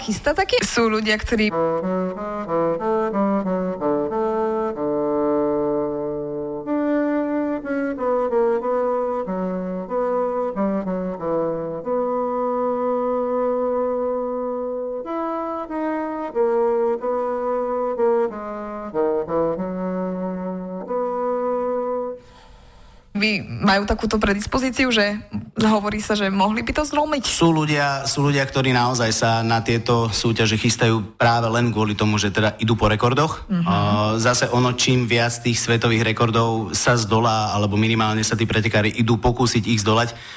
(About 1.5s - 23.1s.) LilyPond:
\new Staff \with { instrumentName = "bassoon" } { \time 4/4 \tempo 4 = 93 e8 fis8 gis8 e8 a8 g8 fis8 d8 | a4 d2. | d'4. cis'8 b8 ais8 b4 | fis4 b4 g8 fis8 e4 |
b1~ | b4 e'4 dis'4 ais4 | b4. ais8 gis4 dis8 e8 | fis2 b2 | }